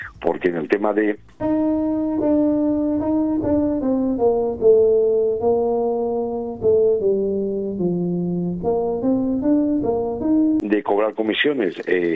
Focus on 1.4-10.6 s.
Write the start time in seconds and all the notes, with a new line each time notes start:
1.40 D#4
2.20 D4
3.00 D#4
3.43 D4
3.81 C4
4.18 A#3
4.60 A3
5.40 A#3
6.62 A3
7.00 G3
7.78 F3
8.63 A#3
9.01 C4
9.41 D4
9.83 A#3
10.20 D#4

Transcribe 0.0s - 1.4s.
porque en el tema de,